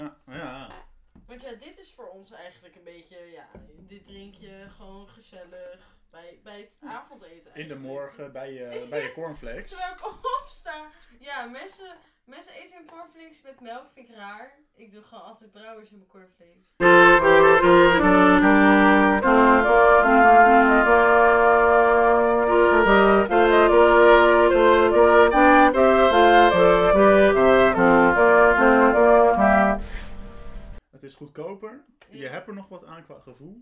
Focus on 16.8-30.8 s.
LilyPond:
<<
  \new Staff \with { instrumentName = "flute" } { \time 4/4 \tempo 4 = 148 c''2. d''4 | ais'2 c''4 d''4 | f''4. dis''8 d''2~ | d''2. dis''4 |
f''8 dis''8 d''2 c''4 | d''4 g''4 e''4 f''4 | d''2 e''4 a'4 | d''4 c''4 d''4 e''4 | }
  \new Staff \with { instrumentName = "oboe" } { \time 4/4 a'4 g'8 a'8 ais'4 a'4 | g'2 f'2~ | f'1~ | f'2 ais'2 |
c''4 ais'2 c''4 | ais'4 d''4 c''2~ | c''4 b'4 c''4 f'4~ | f'2. g'4 | }
  \new Staff \with { instrumentName = "clarinet" } { \time 4/4 f'4 g'4 f'8. e'16 d'4~ | d'2 c'4 ais4 | c'8 ais8 c'4 ais2~ | ais2 f'4 g'4 |
f'1~ | f'4 d'4 g'4 f'4 | a'4 g'2 c'4 | ais4 c'4 ais2 | }
  \new Staff \with { instrumentName = "bassoon" } { \time 4/4 f4 e4 f4 fis4 | g2 a4 ais4 | a2 ais2~ | ais2~ ais8 a8 g4 |
a4 ais2 a4 | ais4 b4 c'4 a4 | f4 g4 c4 f4 | ais4 a4 ais4 g4 | }
>>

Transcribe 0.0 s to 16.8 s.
Ja, ja. Want ja, dit is voor ons eigenlijk een beetje, ja, dit drink je gewoon gezellig bij, bij het avondeten. In de morgen bij je, bij je cornflakes. Terwijl ik opsta. Ja, mensen, mensen eten hun cornflakes met melk, vind ik raar. Ik doe gewoon altijd brouwers in mijn cornflakes.